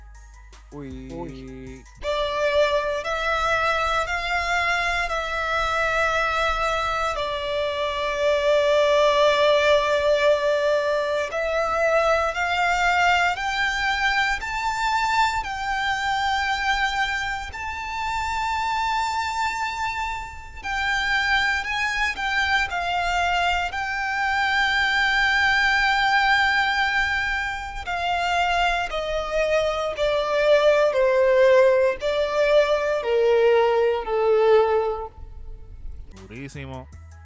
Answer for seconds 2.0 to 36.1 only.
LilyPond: \new Staff \with { instrumentName = "violin" } { \time 4/4 \tempo 4 = 58 d''4 e''4 f''4 e''4~ | e''4 d''2.~ | d''4 e''4 f''4 g''4 | a''4 g''2 a''4~ |
a''2 g''4 gis''8 g''8 | f''4 g''2.~ | g''4 f''4 dis''4 d''4 | c''4 d''4 ais'4 a'4 | }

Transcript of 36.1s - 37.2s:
durísimo.